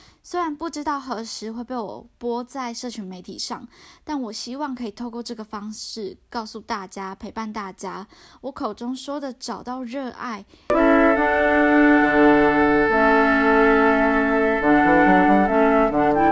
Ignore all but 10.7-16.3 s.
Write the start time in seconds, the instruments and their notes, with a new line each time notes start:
10.70 bassoon C#4, clarinet E4, flute E5
10.77 oboe A4
11.15 bassoon D4, clarinet D4, flute F#5
12.01 bassoon D3
12.88 bassoon A3, clarinet C#4, flute E5
14.60 bassoon D3, clarinet D4, flute F#5
14.84 bassoon E3
15.05 bassoon F#3
15.27 bassoon G3
15.46 bassoon A3, clarinet C#4, flute E5
15.89 bassoon D3, clarinet D4, flute F#5
16.14 clarinet E4, flute G5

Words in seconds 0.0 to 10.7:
虽然不知道何时会被我播在社群媒体上，但我希望可以透过这个方式告诉大家，陪伴大家。我口中说的找到热爱，